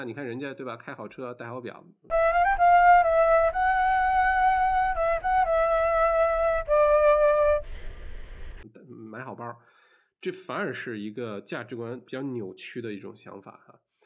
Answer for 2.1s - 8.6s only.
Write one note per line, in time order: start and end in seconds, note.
2.10 2.32 E5
2.32 2.44 F5
2.44 2.56 G5
2.57 3.03 F5
3.03 3.51 E5
3.52 4.95 F#5
4.95 5.19 E5
5.22 5.44 F#5
5.44 6.64 E5
6.67 7.63 D5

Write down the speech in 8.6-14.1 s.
买好包，这反而是一个价值观比较扭曲的一种想法哈。